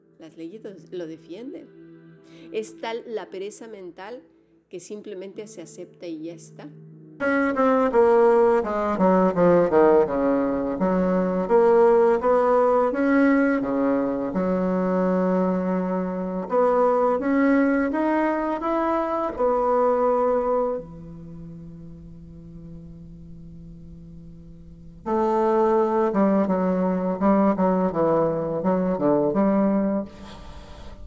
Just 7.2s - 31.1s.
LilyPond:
\new Staff \with { instrumentName = "bassoon" } { \time 4/4 \tempo 4 = 84 cis'8 c'8 ais4 gis8 fis8 f8 dis8 | cis4 fis4 ais4 b4 | cis'4 cis4 fis2~ | fis4 b4 cis'4 dis'4 |
e'4 b2 e4~ | e1~ | e4 a4. g8 fis4 | g8 fis8 e4 fis8 d8 g4 | }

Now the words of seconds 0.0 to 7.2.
las leyes lo defienden. Es tal la pereza mental que simplemente se acepta y ya está.